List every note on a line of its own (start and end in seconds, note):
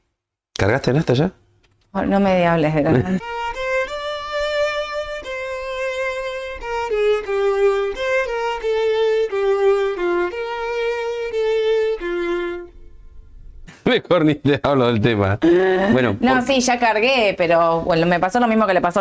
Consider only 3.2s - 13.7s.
3.20 3.54 A#4
3.55 3.87 C5
3.87 5.22 D5
5.23 6.58 C5
6.61 6.90 A#4
6.90 7.24 G#4
7.26 7.93 G4
7.95 8.26 C5
8.26 8.60 A#4
8.62 9.29 A4
9.29 9.97 G4
9.97 10.31 F4
10.31 11.31 A#4
11.31 11.98 A4
12.00 12.67 F4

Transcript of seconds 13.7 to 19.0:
Mejor ni te hablo del tema. Bueno, No, por- sí, ya cargué, pero bueno, me pasó lo mismo que le pasó